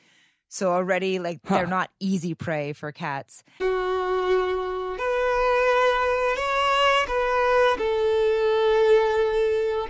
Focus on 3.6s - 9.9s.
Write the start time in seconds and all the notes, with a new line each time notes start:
3.60 F#4
4.98 B4
6.36 C#5
7.07 B4
7.78 A4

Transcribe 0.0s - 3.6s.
So already, like, they're not easy prey for cats.